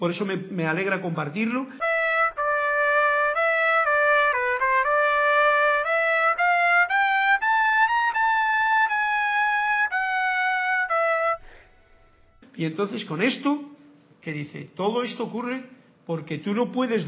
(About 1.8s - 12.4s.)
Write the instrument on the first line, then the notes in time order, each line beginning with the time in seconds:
trumpet
1.80 E5
2.36 D5
3.34 E5
3.85 D5
4.33 B4
4.60 C5
4.84 D5
5.84 E5
6.37 F5
6.89 G5
7.41 A5
7.88 A#5
8.14 A5
8.89 G#5
9.90 F#5
10.89 E5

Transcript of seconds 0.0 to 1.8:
por eso me, alegra compartirlo.